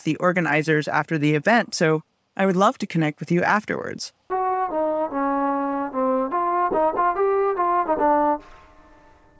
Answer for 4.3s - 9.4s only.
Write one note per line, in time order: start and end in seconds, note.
4.30 4.70 F#4
4.70 5.10 D#4
5.10 5.92 C#4
5.92 6.30 C4
6.30 6.71 F4
6.73 6.93 D#4
6.96 7.15 F4
7.15 7.56 G4
7.56 7.86 F4
7.86 7.97 D#4
7.98 8.39 D4